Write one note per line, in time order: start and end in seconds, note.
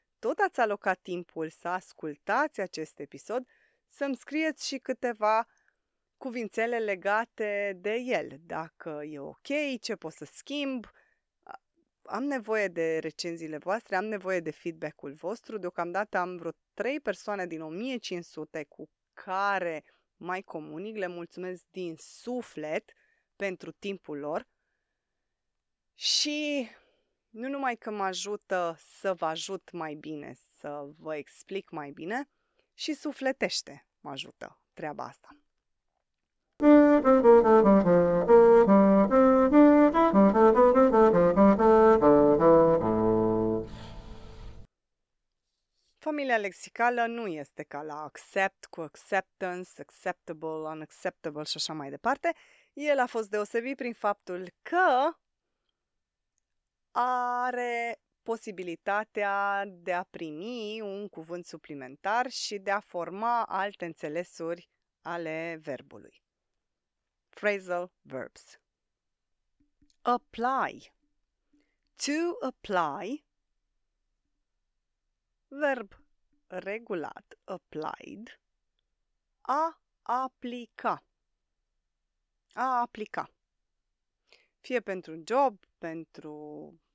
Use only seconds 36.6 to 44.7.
36.60 37.01 D4
37.03 37.22 C4
37.22 37.42 A#3
37.42 37.63 A3
37.63 37.83 G3
37.83 38.25 F3
38.26 38.66 A#3
38.66 39.07 G3
39.09 39.50 C4
39.50 39.91 D4
39.93 40.12 E4
40.12 40.32 G3
40.32 40.53 A3
40.54 40.73 B3
40.73 40.91 C4
40.91 41.12 A3
41.12 41.33 F3
41.35 41.56 G3
41.57 41.98 A3
42.00 42.37 D3
42.37 42.79 E3
42.79 43.62 A2